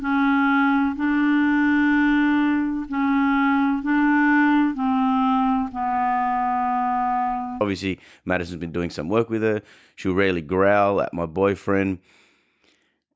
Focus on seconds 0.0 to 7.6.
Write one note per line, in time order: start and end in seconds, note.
0.00 0.95 C#4
0.95 2.86 D4
2.88 3.82 C#4
3.82 4.74 D4
4.74 5.69 C4
5.71 7.61 B3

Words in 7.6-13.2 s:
obviously, Madison's been doing some work with her. She'll rarely growl at my boyfriend